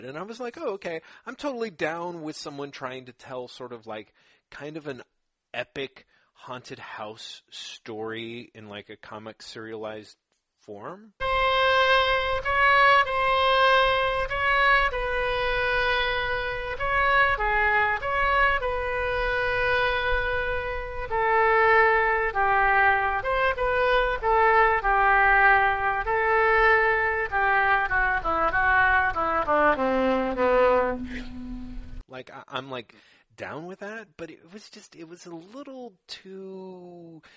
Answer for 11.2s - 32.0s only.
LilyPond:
\new Staff \with { instrumentName = "oboe" } { \time 4/4 \tempo 4 = 97 c''2 cis''4 c''4~ | c''4 cis''4 b'2~ | b'4 cis''4 gis'4 cis''4 | b'1 |
a'2 g'4. c''8 | b'4 a'4 g'2 | a'2 g'4 fis'8 e'8 | fis'4 e'8 d'8 c'4 b4 | }